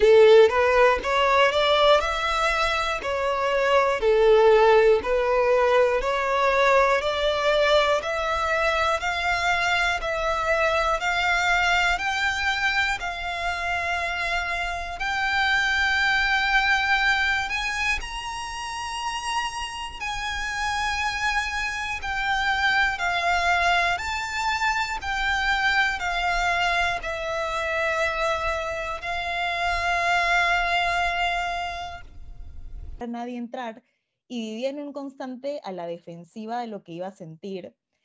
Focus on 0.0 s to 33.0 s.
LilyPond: \new Staff \with { instrumentName = "violin" } { \time 4/4 \tempo 4 = 60 a'8 b'8 cis''8 d''8 e''4 cis''4 | a'4 b'4 cis''4 d''4 | e''4 f''4 e''4 f''4 | g''4 f''2 g''4~ |
g''4. gis''8 ais''2 | gis''2 g''4 f''4 | a''4 g''4 f''4 e''4~ | e''4 f''2. | }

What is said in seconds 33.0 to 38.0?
a nadie entrar, y vivía en un constante a la defensiva de lo que iba a sentir.